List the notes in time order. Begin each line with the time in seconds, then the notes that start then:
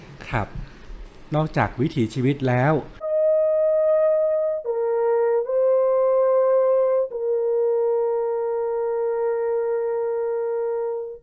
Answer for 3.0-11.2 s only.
3.00 D#5
4.64 A#4
5.45 C5
7.11 A#4